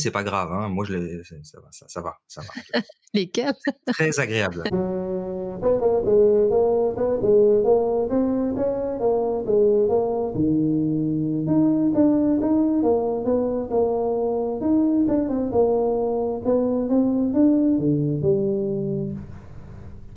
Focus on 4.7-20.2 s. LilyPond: \new Staff \with { instrumentName = "tuba" } { \time 4/4 \tempo 4 = 133 fis2 b8 ais8 gis4 | ais4 b8 gis4 ais4 c'8~ | c'8 cis'4 ais4 gis4 ais8~ | ais8 dis2~ dis8 dis'4 |
d'4 dis'4 ais4 b4 | ais2 dis'4 d'8 c'8 | ais2 b4 c'4 | d'4 d4 g2 | }